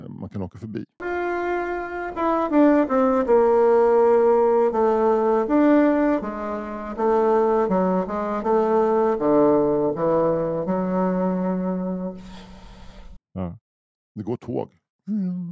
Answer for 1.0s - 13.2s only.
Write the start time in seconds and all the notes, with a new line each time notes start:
1.00 F4
2.15 E4
2.49 D4
2.88 C4
3.26 A#3
4.71 A3
5.47 D4
6.21 G#3
6.96 A3
7.68 F#3
8.06 G#3
8.42 A3
9.18 D3
9.95 E3
10.65 F#3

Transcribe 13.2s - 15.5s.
Ja. Det går tåg.